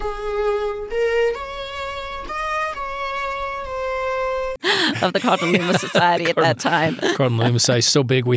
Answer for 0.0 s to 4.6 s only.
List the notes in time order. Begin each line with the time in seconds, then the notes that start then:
0.00 G#4
0.90 A#4
1.34 C#5
2.28 D#5
2.74 C#5
3.65 C5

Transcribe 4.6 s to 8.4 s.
of the cardinal newman society at that time Cardinal Newman Society is so big, we